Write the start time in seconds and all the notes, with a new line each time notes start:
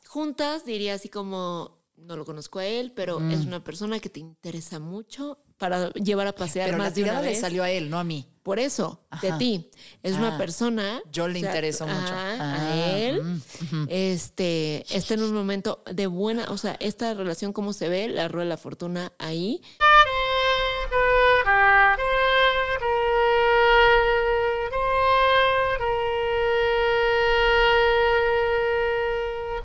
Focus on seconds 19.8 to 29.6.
19.80 D5
20.05 C5
20.91 B4
21.44 G4
21.97 C5
22.80 A#4
24.71 C5
25.79 A#4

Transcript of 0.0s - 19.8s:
Juntas diría así como, no lo conozco a él, pero mm. es una persona que te interesa mucho para llevar a pasear pero más la tirada le salió a él, no a mí. Por eso, de ti. Es una ah. persona. Yo le intereso mucho. a ah, él. Este está en un momento de buena, o sea, esta relación, como se ve, la rueda de la fortuna ahí,